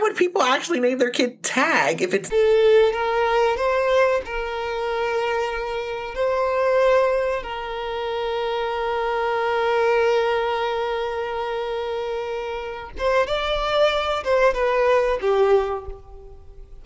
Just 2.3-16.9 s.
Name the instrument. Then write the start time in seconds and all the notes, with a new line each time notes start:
violin
2.30 A4
2.92 A#4
3.56 C5
4.25 A#4
6.14 C5
7.43 A#4
12.97 C5
13.26 D5
14.24 C5
14.54 B4
15.21 G4